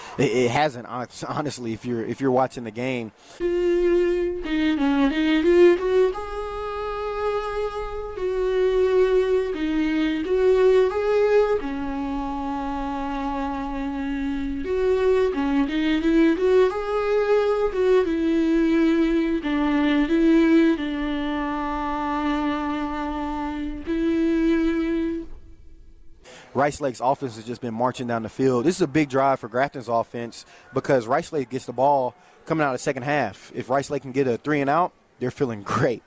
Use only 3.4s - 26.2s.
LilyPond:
\new Staff \with { instrumentName = "viola" } { \time 4/4 \tempo 4 = 88 f'4. dis'8 cis'8 dis'8 f'8 fis'8 | gis'2. fis'4~ | fis'4 dis'4 fis'4 gis'4 | cis'1~ |
cis'8 fis'4 cis'8 dis'8 e'8 fis'8 gis'8~ | gis'4 fis'8 e'2 d'8~ | d'8 e'4 d'2~ d'8~ | d'2 e'2 | }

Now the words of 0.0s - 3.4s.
it, it hasn't. Honestly, if you're if you're watching the game,